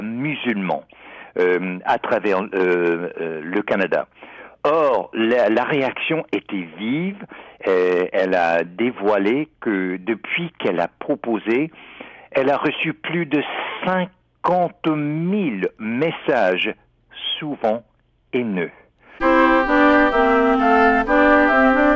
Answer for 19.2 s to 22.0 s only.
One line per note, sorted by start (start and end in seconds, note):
19.20 19.66 C4
19.20 19.65 E4
19.20 20.58 G4
19.20 19.67 C5
19.65 20.12 B3
19.65 20.11 D4
19.65 20.11 D5
20.11 20.58 A#3
20.11 21.06 C4
20.11 20.57 E5
20.58 21.04 A3
20.58 21.04 A4
20.58 21.05 F5
21.05 21.50 B3
21.05 21.52 D4
21.05 21.96 G4
21.05 21.47 D5
21.47 21.96 C4
21.47 21.70 E5
21.53 21.73 C4
21.73 21.96 D4
21.73 21.96 D5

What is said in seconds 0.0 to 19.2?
musulmans euh, à travers euh, le Canada. Or, la, réaction était vive. elle a dévoilé que depuis qu'elle a proposé, elle a reçu plus de 50 000 messages, souvent haineux.